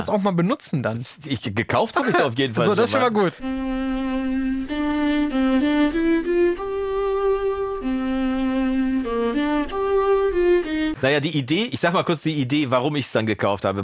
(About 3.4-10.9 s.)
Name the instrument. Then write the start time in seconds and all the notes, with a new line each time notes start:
viola
3.40 C4
4.69 D4
5.31 C4
5.60 D4
5.92 E4
6.24 F4
6.57 G4
7.81 C4
9.05 A#3
9.34 D4
9.71 G4
10.32 F4
10.64 D#4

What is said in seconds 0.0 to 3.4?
musst das auch mal benutzen dann. Ich gekauft habe ich es auf jeden Fall. So, das ist schon mal gut.